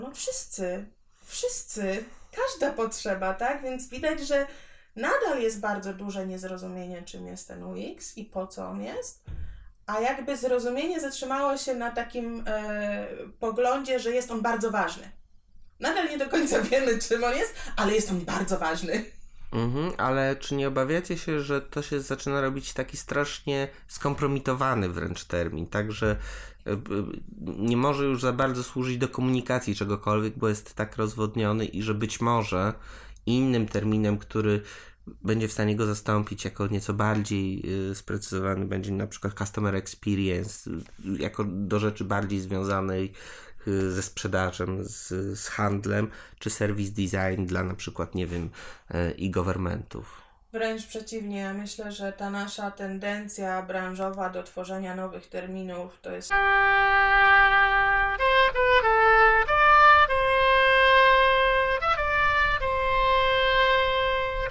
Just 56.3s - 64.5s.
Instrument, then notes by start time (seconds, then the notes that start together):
oboe
56.30 G4
58.18 C5
58.54 B4
58.82 A4
59.47 D5
60.08 C5
61.81 E5
61.96 D5
62.60 C5